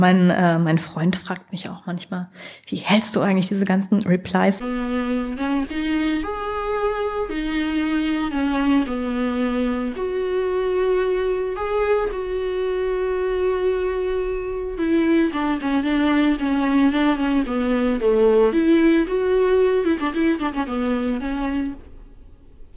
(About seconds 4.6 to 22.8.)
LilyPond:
\new Staff \with { instrumentName = "viola" } { \time 4/4 \tempo 4 = 112 b4. cis'8 dis'4 gis'4~ | gis'4 dis'2 cis'4 | b2 fis'2~ | fis'4 gis'4 fis'2~ |
fis'2. e'4 | d'8 cis'8 d'4 cis'4 d'8 cis'8 | b4 a4 e'4 fis'4~ | fis'8 e'16 d'16 e'8 d'16 cis'16 b4 cis'4 | }